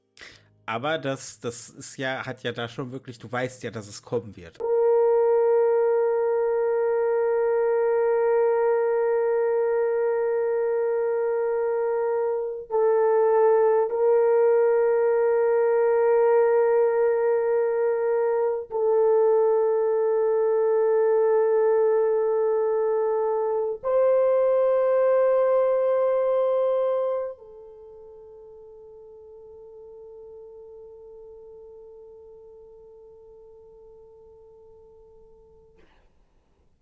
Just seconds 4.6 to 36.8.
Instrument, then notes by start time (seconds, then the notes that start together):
horn
4.60 A#4
12.70 A4
13.90 A#4
18.70 A4
23.83 C5
27.38 A4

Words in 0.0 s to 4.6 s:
Aber das, das ist ja, hat ja da schon wirklich, du weißt ja, dass es kommen wird.